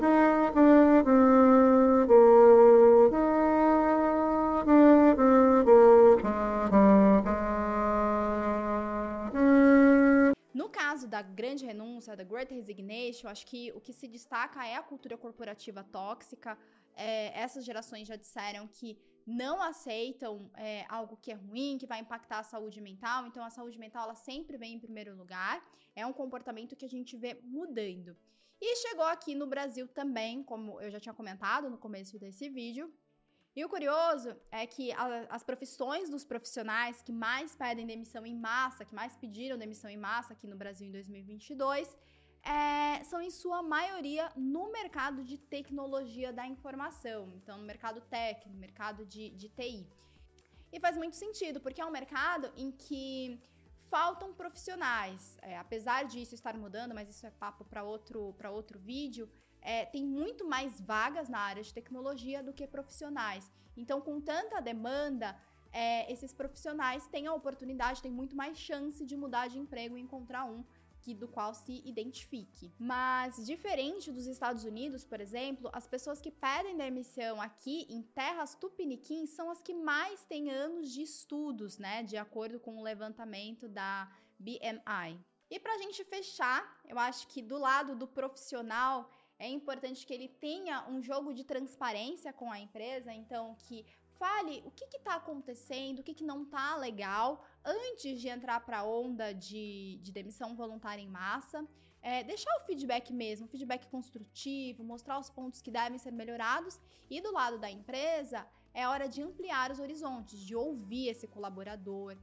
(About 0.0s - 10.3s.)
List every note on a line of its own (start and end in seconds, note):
0.00 0.52 D#4
0.54 1.04 D4
1.04 2.07 C4
2.07 3.10 A#3
3.10 4.65 D#4
4.65 5.16 D4
5.16 5.65 C4
5.65 6.16 A#3
6.23 6.70 G#3
6.70 7.22 G3
7.25 9.32 G#3
9.32 10.34 C#4